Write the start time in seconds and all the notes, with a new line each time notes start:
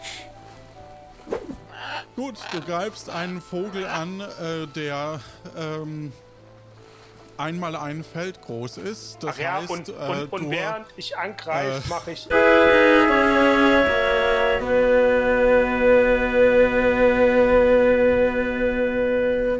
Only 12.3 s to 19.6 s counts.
12.30 E4 G#4 B4 E5
12.70 D#4
13.09 C#4 C#5
13.82 A#3 F#4
14.60 B3 B4 D#5